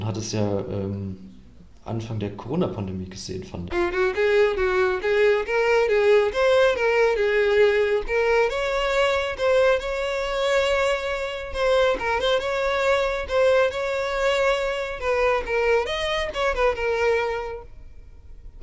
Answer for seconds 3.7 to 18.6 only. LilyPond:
\new Staff \with { instrumentName = "violin" } { \time 4/4 \tempo 4 = 138 f'8 fis'8 gis'4 fis'4 gis'4 | ais'4 gis'4 c''4 ais'4 | gis'2 ais'4 cis''4~ | cis''4 c''4 cis''2~ |
cis''2 c''4 ais'8 c''8 | cis''2 c''4 cis''4~ | cis''2 b'4 ais'4 | dis''4 cis''8 b'8 ais'2 | }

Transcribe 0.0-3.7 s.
hat es ja ähm, Anfang der Corona-Pandemie gesehen, fand